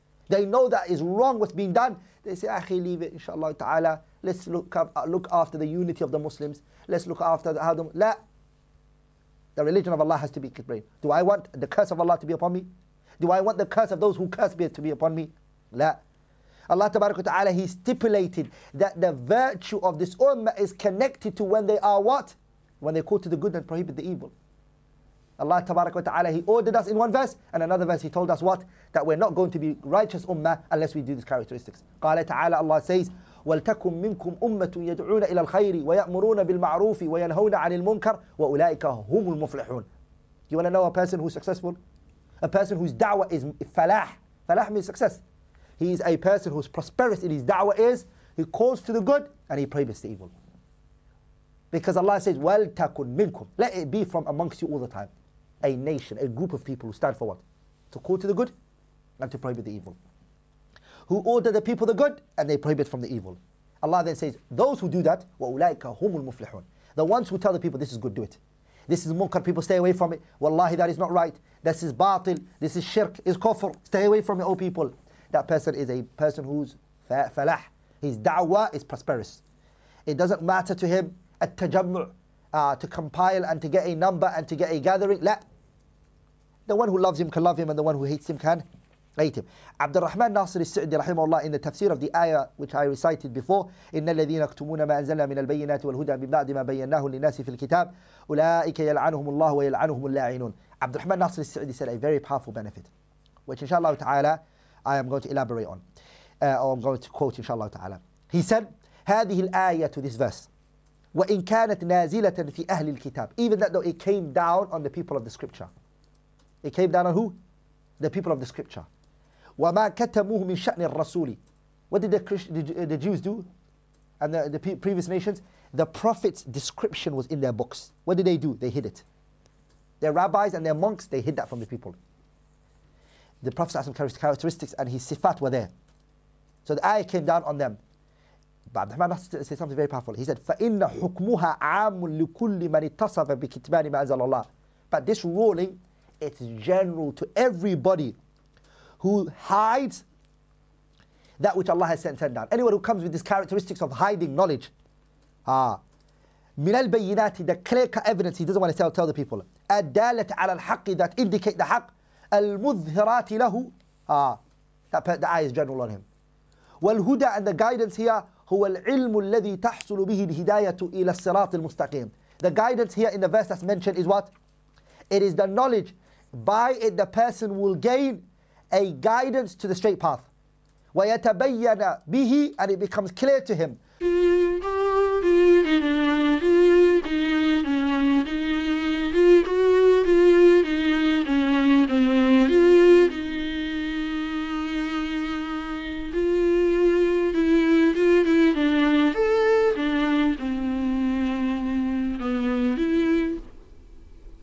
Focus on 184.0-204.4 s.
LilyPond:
\new Staff \with { instrumentName = "viola" } { \time 4/4 \tempo 4 = 99 f'4 g'4 f'8. dis'16 d'4 | f'4 dis'4 cis'4 dis'4~ | dis'8 f'8 fis'4 f'4 dis'4 | cis'4 c'4 f'4 dis'4~ |
dis'1 | f'2 e'4 f'8 e'8 | d'4 a'4 d'4 c'4~ | c'2 b4 e'4 | }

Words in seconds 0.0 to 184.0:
They know that is wrong what's being done. They say, Akhi, leave it, inshallah ta'ala. Let's look, up, uh, look after the unity of the Muslims. let's look after Adam. La. The religion of Allah has to be explained. Do I want the curse of Allah to be upon me? Do I want the curse of those who curse me to be upon me? La. Allah Ta'ala, He stipulated that the virtue of this ummah is connected to when they are what? When they call to the good and prohibit the evil. Allah Ta'ala, He ordered us in one verse, and another verse He told us what? That we're not going to be righteous ummah unless we do these characteristics. Qala Ta'ala, Allah says, ولتكن منكم أمة يدعون إلى الخير ويأمرون بالمعروف وينهون عن المنكر وأولئك هم المفلحون. You want to know a person who's successful? A person whose da'wah is falah. Falah means success. He is a person whose prosperous in his da'wah is, he calls to the good and he prohibits the evil. Because Allah says, Well takun minkum. Let it be from amongst you all the time. A nation, a group of people who stand for what? To call to the good and to prohibit the evil. Who order the people the good and they prohibit from the evil. Allah then says, Those who do that, وَأُولَٰئِكَ هُمُ الْمُفْلِحُونَ The ones who tell the people, This is good, do it. This is munkar, people stay away from it. Wallahi, that is not right. This is batil. This is shirk, is kufr. Stay away from it, O people that person is a person who's falah. His da'wah is prosperous. It doesn't matter to him at tajammu' uh, to compile and to get a number and to get a gathering. La. The one who loves him can love him and the one who hates him can Abdul Rahman Nasir al-Sa'di rahimahullah in the tafsir of the ayah which I recited before, إِنَّ الَّذِينَ يَكْتُمُونَ مَا أَنزَلْنَا مِنَ الْبَيِّنَاتِ وَالْهُدَى مِنْ بَعْدِ مَا بَيَّنَّاهُ لِلنَّاسِ فِي الْكِتَابِ أُولَٰئِكَ يَلْعَنُهُمُ اللَّهُ وَيَلْعَنُهُمُ اللَّاعِنُونَ Abdurrahman Nasir al-Sa'di said a very powerful benefit, which inshallah ta'ala I am going to elaborate on, uh, or I'm going to quote inshallah ta'ala. He said, هذه الآية to this verse, وإن كانت نازلة في أهل الكتاب even that though it came down on the people of the scripture. It came down on who? The people of the scripture. وما كتموه من شأن الرسول what did the, the, the Jews do and the, the previous nations the prophet's description was in their books what did they do? they hid it their rabbis and their monks they hid that from the people the Prophet's characteristics and his sifat were there. So the ayah came down on them. But Abdurrahman said something very powerful. He said, فَإِنَّ حُكْمُهَا عَامٌ لِكُلِّ مَنِ اتصف بِكِتْبَانِ مَا أَنزَلَ اللَّهِ But this ruling, it's general to everybody who hides that which Allah has sent down. Anyone who comes with these characteristics of hiding knowledge. Ah. من البينات the clear evidence he doesn't want to tell, tell the people الدالة على الحق that indicate the haqq المظهرات له ah that, the eye is general on him والهدى and the guidance here هو العلم الذي تحصل به الهداية إلى الصراط المستقيم the guidance here in the verse that's mentioned is what it is the knowledge by it the person will gain a guidance to the straight path ويتبين به and it becomes clear to him